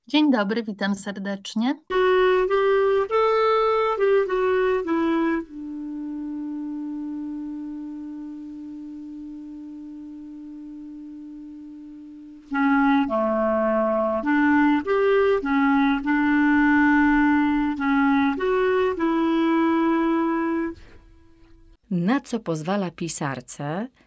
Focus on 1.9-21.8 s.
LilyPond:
\new Staff \with { instrumentName = "clarinet" } { \time 4/4 \tempo 4 = 102 fis'4 g'4 a'4. g'8 | fis'4 e'4 d'2~ | d'1~ | d'1~ |
d'2 cis'4 a4~ | a4 d'4 g'4 cis'4 | d'2. cis'4 | fis'4 e'2. | }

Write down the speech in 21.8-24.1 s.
Na co pozwala pisarce